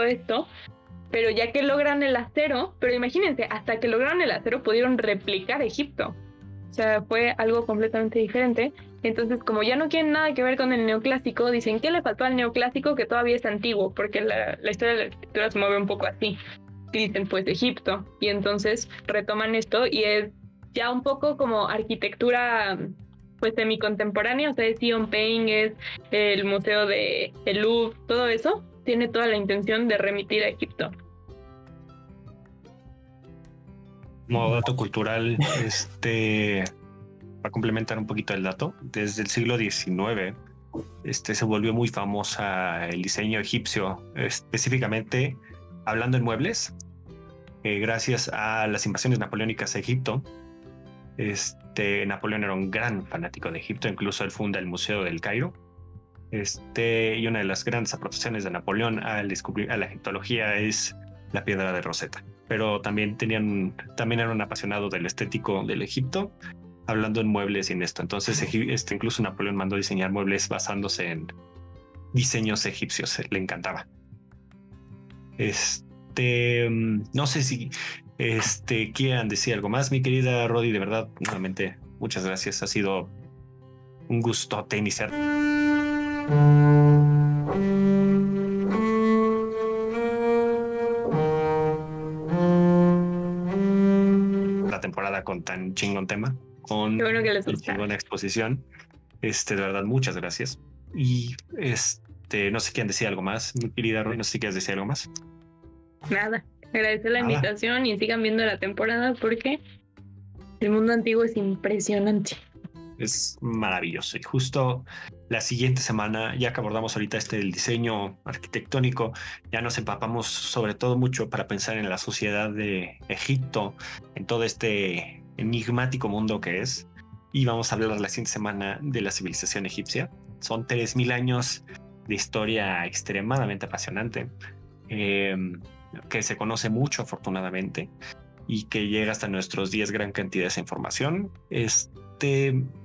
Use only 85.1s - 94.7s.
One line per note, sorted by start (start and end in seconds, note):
85.10 86.28 D4
86.28 87.48 D3
87.52 88.72 G3
88.73 89.93 A3
89.93 91.12 A#3
91.12 92.30 D#3
92.30 93.50 F3
93.50 94.70 G3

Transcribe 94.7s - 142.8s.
la temporada con tan chingón tema, con bueno que les chingona exposición. Este, de verdad, muchas gracias. Y este, no sé quién decía algo más, mi querida Roy, no sé si quieres decir algo más. Nada, agradecer la invitación y sigan viendo la temporada porque el mundo antiguo es impresionante. Es maravilloso y justo la siguiente semana, ya que abordamos ahorita este del diseño arquitectónico, ya nos empapamos sobre todo mucho para pensar en la sociedad de Egipto, en todo este enigmático mundo que es. Y vamos a hablar la siguiente semana de la civilización egipcia. Son 3.000 años de historia extremadamente apasionante, em, que se conoce mucho afortunadamente. y que llega hasta nuestros días gran cantidad de información. Este